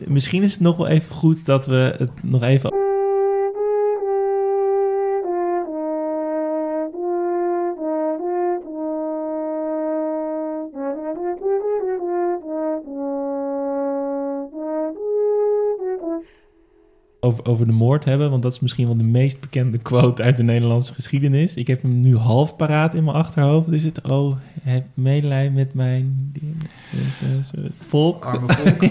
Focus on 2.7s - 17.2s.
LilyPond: \new Staff \with { instrumentName = "horn" } { \time 4/4 \tempo 4 = 142 g'2 gis'4 g'4~ | g'2 f'4 dis'4~ | dis'2 f'2 | dis'4 f'4 dis'2~ |
dis'2. cis'8 dis'8 | f'8 g'8 gis'8 fis'8 f'4 dis'4 | cis'1 | dis'4 gis'2 fis'8 e'8 | }